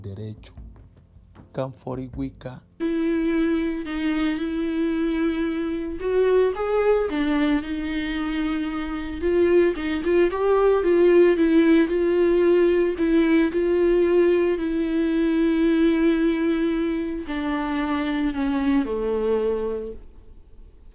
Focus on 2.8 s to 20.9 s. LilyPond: \new Staff \with { instrumentName = "viola" } { \time 4/4 \tempo 4 = 112 e'2 dis'4 e'4~ | e'2 fis'4 gis'4 | d'4 dis'2. | f'4 dis'8 f'8 g'4 f'4 |
e'4 f'2 e'4 | f'2 e'2~ | e'2. d'4~ | d'4 cis'4 a2 | }